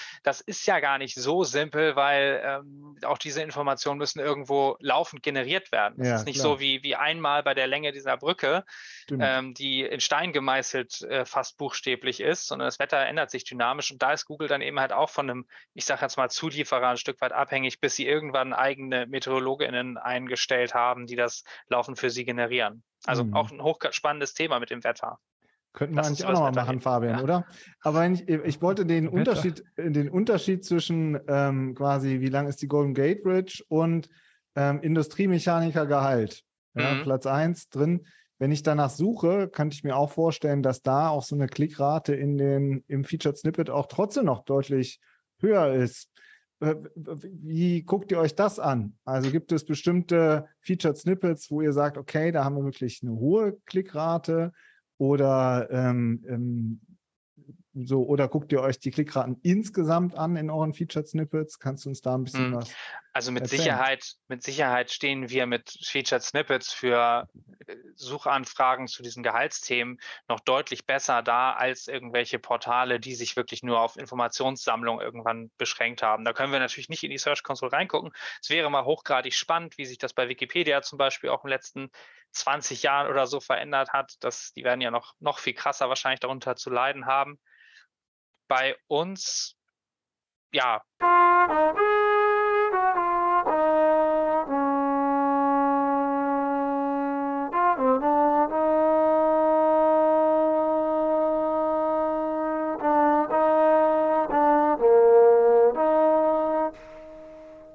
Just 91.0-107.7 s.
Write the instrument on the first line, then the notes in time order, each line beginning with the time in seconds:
trombone
91.01 F4
91.49 D#4
91.76 G#4
92.72 F#4
92.95 F4
93.49 D#4
94.46 C#4
97.52 F4
97.77 C4
98.00 D4
98.49 D#4
102.80 D4
103.30 D#4
104.30 D4
104.78 A#3
105.75 D#4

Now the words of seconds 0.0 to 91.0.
Das ist ja gar nicht so simpel, weil ähm, auch diese Informationen müssen irgendwo laufend generiert werden. Das ja, ist nicht klar. so wie, wie einmal bei der Länge dieser Brücke, ähm, die in Stein gemeißelt äh, fast buchstäblich ist, sondern das Wetter ändert sich dynamisch und da ist Google dann eben halt auch von einem, ich sage jetzt mal, Zulieferer ein Stück weit abhängig, bis sie irgendwann eigene MeteorologInnen eingestellt haben, die das laufend für sie generieren. Also mhm. auch ein hochspannendes Thema mit dem Wetter. Könnten wir eigentlich auch nochmal machen, Fabian, ja. oder? Aber ich, ich wollte den Wetter. Unterschied, den Unterschied zwischen ähm, quasi, wie lang ist die Golden Gate Bridge und ähm, Industriemechaniker Gehalt. Ja, mhm. Platz eins drin. Wenn ich danach suche, könnte ich mir auch vorstellen, dass da auch so eine Klickrate in den, im Featured Snippet auch trotzdem noch deutlich höher ist. Äh, wie guckt ihr euch das an? Also gibt es bestimmte Featured Snippets, wo ihr sagt, okay, da haben wir wirklich eine hohe Klickrate oder ähm, ähm, so, oder guckt ihr euch die Klickraten insgesamt an in euren Featured Snippets? Kannst du uns da ein bisschen hm. was? Also mit? Sicherheit, mit Sicherheit stehen wir mit Featured Snippets für äh, Suchanfragen zu diesen Gehaltsthemen noch deutlich besser da als irgendwelche Portale, die sich wirklich nur auf Informationssammlung irgendwann beschränkt haben. Da können wir natürlich nicht in die Search Console reingucken. Es wäre mal hochgradig spannend, wie sich das bei Wikipedia zum Beispiel auch im letzten 20 Jahren oder so verändert hat. Das, die werden ja noch, noch viel krasser wahrscheinlich darunter zu leiden haben bei uns, ja,